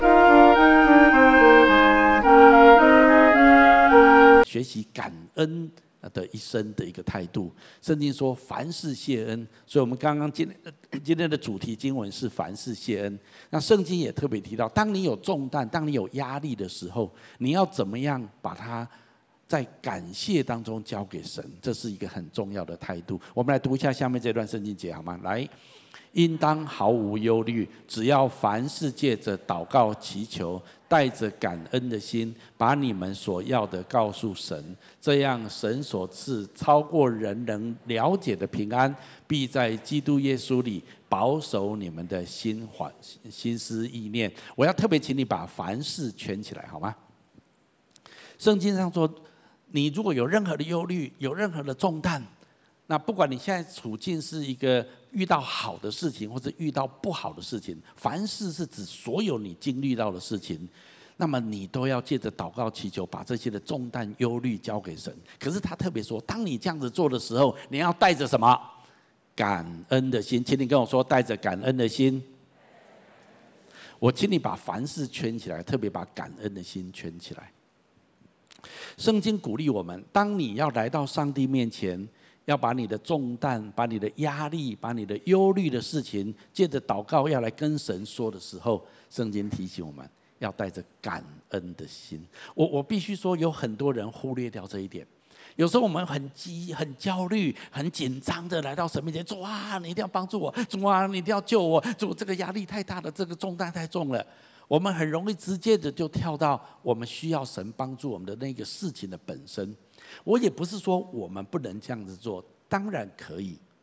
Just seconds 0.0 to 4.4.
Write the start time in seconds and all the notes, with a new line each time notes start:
0.00 D#4 F4 A#4 F5
0.27 D4
0.55 D#4 G5
0.84 D4
1.11 C4 C5
1.39 A#3
1.67 G#3 G#5
2.22 A#3 C#4 A#4 G5
2.51 F5
2.75 C4 D#4 D#5
3.08 G#4
3.33 C#4 F5
3.88 A#3 A#4 G5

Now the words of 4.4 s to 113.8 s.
学习感恩。的一生的一个态度，圣经说凡事谢恩，所以我们刚刚今天 今天的主题经文是凡事谢恩。那圣经也特别提到，当你有重担、当你有压力的时候，你要怎么样把它在感谢当中交给神？这是一个很重要的态度。我们来读一下下面这段圣经节好吗？来，应当毫无忧虑，只要凡事借着祷告祈求，带着感恩的心，把你们所要的告诉神，这样神所赐超过人能了解的平安，必在基督耶稣里保守你们的心怀心思意念。我要特别请你把凡事圈起来，好吗？圣经上说，你如果有任何的忧虑，有任何的重担。那不管你现在处境是一个遇到好的事情，或者遇到不好的事情，凡事是指所有你经历到的事情，那么你都要借着祷告祈求，把这些的重担、忧虑交给神。可是他特别说，当你这样子做的时候，你要带着什么？感恩的心。请你跟我说，带着感恩的心。我请你把凡事圈起来，特别把感恩的心圈起来。圣经鼓励我们，当你要来到上帝面前。要把你的重担、把你的压力、把你的忧虑的事情，借着祷告要来跟神说的时候，圣经提醒我们要带着感恩的心。我我必须说，有很多人忽略掉这一点。有时候我们很急、很焦虑、很紧张的来到神面前，主啊，你一定要帮助我，主啊，你一定要救我，主，这个压力太大了，这个重担太重了。我们很容易直接的就跳到我们需要神帮助我们的那个事情的本身。我也不是说我们不能这样子做，当然可以，